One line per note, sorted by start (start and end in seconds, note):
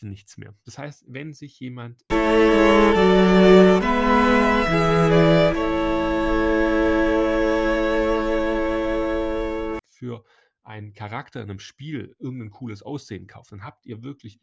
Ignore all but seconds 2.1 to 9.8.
2.10 2.52 A3
2.10 2.96 E4
2.10 3.80 A4
2.10 2.94 C#5
2.52 2.95 G#3
2.94 3.80 F#3
2.94 3.80 F#4
2.94 3.80 D5
3.80 4.66 G#3
3.80 4.66 B3
3.80 4.66 B4
3.80 5.10 E5
4.66 5.52 E3
4.66 9.79 E4
4.66 5.53 G#4
5.10 5.53 D5
5.53 9.79 A3
5.53 9.79 A4
5.53 9.79 C#5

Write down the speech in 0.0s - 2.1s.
ihr nichts mehr. Das heißt, wenn sich jemand